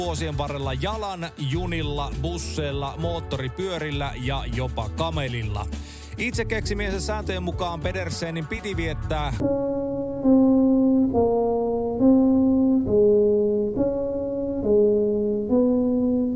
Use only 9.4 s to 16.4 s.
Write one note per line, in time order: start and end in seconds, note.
9.40 10.22 C#4
10.22 11.09 C4
11.13 11.99 A#3
11.99 12.86 C4
12.86 13.73 G#3
13.76 14.63 C#4
14.63 15.49 G#3
15.49 16.35 B3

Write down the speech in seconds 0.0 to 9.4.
vuosien varrella jalan, junilla, busseilla, moottoripyörillä ja jopa kamelilla. Itse keksimiensä sääntöjen mukaan Pedersenin piti viettää